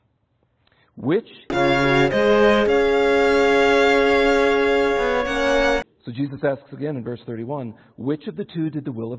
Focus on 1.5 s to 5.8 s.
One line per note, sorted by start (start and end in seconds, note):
1.50 2.10 C#3
1.50 1.79 F4
1.50 2.09 C#5
1.50 2.10 F5
1.83 2.11 F#4
2.09 2.66 G#3
2.09 5.24 G#4
2.09 2.67 C5
2.09 2.68 D#5
2.66 4.96 C#4
2.66 5.82 C#5
2.66 5.25 F5
4.97 5.25 B3
5.24 5.82 A#3
5.24 5.82 C#4
5.24 5.82 F#5